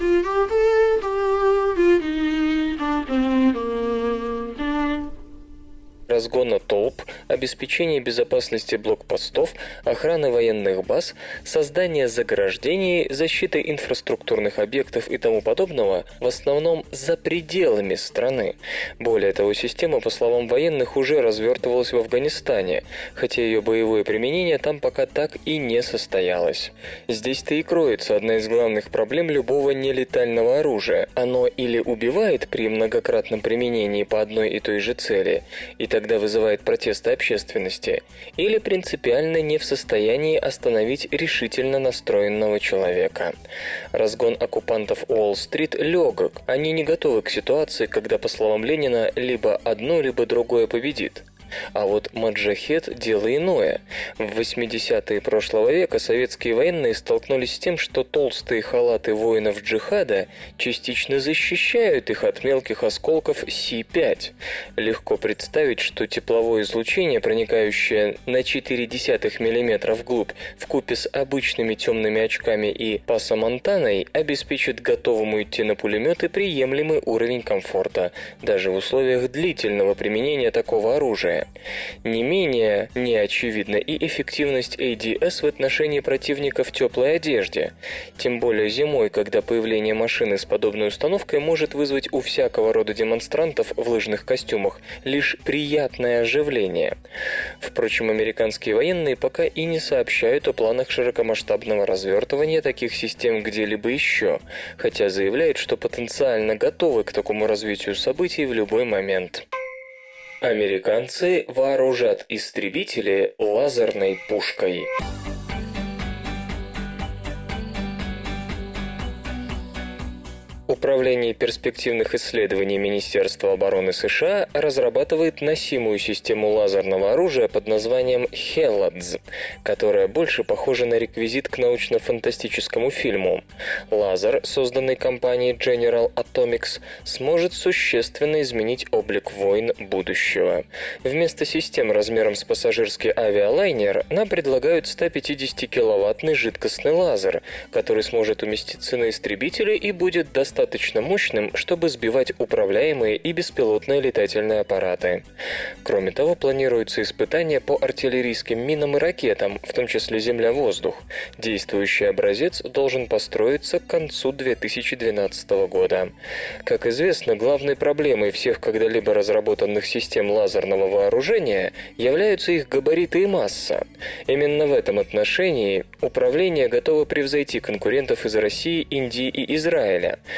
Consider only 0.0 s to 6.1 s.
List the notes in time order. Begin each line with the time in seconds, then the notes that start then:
0.00 F4
0.23 G4
0.49 A4
1.01 G4
1.76 F4
2.00 D#4
2.79 D4
3.08 C4
3.53 A#3
4.58 D4